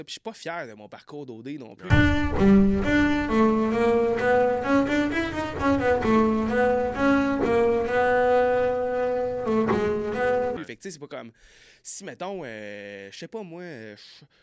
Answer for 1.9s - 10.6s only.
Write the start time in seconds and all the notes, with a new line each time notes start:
1.90 D4
2.37 G3
2.84 D4
3.29 A3
3.72 A#3
4.19 B3
4.63 C#4
4.87 D4
5.12 E4
5.32 D#4
5.59 C#4
5.79 B3
6.03 A3
6.48 B3
6.94 C#4
7.44 A#3
7.86 B3
9.45 A3
9.70 G#3
10.14 B3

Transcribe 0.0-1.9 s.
Puis je suis pas fier de mon parcours d'OD non plus.